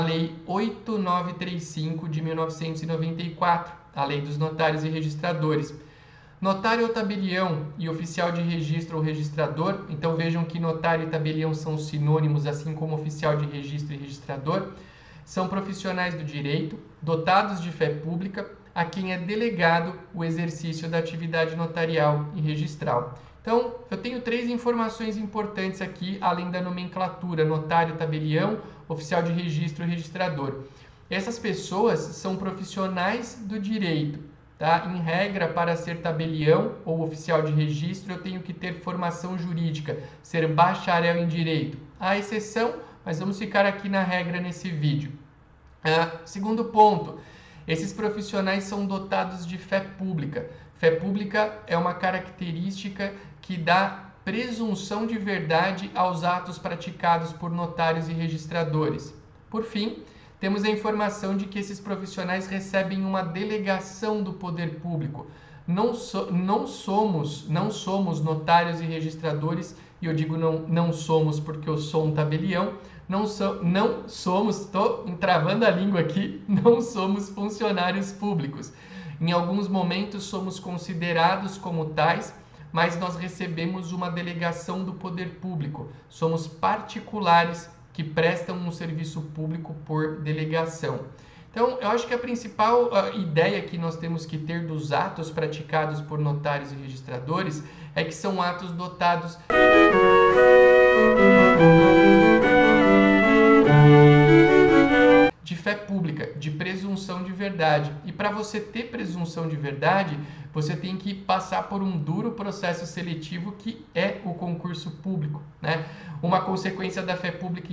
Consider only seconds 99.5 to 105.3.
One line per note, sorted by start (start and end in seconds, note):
99.50 99.90 B3
99.50 99.71 D#4
99.50 99.71 F#4
99.50 99.92 D#5
99.71 99.91 E4
99.71 99.92 G#4
99.90 100.32 F#3
99.90 101.15 F#4
99.90 100.33 A#4
99.90 100.33 C#5
100.33 100.95 B3
100.33 103.23 B4
100.33 101.15 D#5
100.95 101.16 A3
101.15 101.36 G3
101.15 101.58 B3
101.15 101.57 E5
101.36 101.57 F#3
101.58 101.78 E3
101.58 102.41 E4
101.58 102.41 G5
101.80 101.99 F#3
101.99 102.20 G3
102.21 102.41 A3
102.42 102.62 B3
102.42 103.22 D4
102.42 102.80 F#5
102.62 102.82 A3
102.80 103.21 G3
102.80 103.63 E5
103.21 103.63 A3
103.21 103.64 C#4
103.21 104.89 A4
103.65 104.47 D3
103.65 104.27 D4
103.65 105.10 F#5
104.27 104.47 E4
104.47 104.68 D4
104.47 104.68 F#4
104.68 104.90 C#4
104.68 104.87 E4
104.87 105.30 B3
104.87 105.29 D4
104.87 105.30 B4
105.10 105.30 G5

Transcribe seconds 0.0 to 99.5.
Lei 8935 de 1994, a Lei dos Notários e Registradores Notário ou tabelião e oficial de registro ou registrador, então vejam que notário e tabelião são sinônimos, assim como oficial de registro e registrador, são profissionais do direito, dotados de fé pública, a quem é delegado o exercício da atividade notarial e registral. Então, eu tenho três informações importantes aqui, além da nomenclatura: notário, tabelião, oficial de registro e registrador. Essas pessoas são profissionais do direito, Tá? Em regra, para ser tabelião ou oficial de registro, eu tenho que ter formação jurídica, ser bacharel em direito. Há exceção, mas vamos ficar aqui na regra nesse vídeo. Ah, segundo ponto, esses profissionais são dotados de fé pública. Fé pública é uma característica que dá presunção de verdade aos atos praticados por notários e registradores. Por fim, temos a informação de que esses profissionais recebem uma delegação do poder público. Não, so, não somos não somos notários e registradores, e eu digo não, não somos porque eu sou um tabelião, não, so, não somos, estou entravando a língua aqui, não somos funcionários públicos. Em alguns momentos somos considerados como tais, mas nós recebemos uma delegação do poder público. Somos particulares que prestam um serviço público por delegação. Então, eu acho que a principal uh, ideia que nós temos que ter dos atos praticados por notários e registradores é que são atos dotados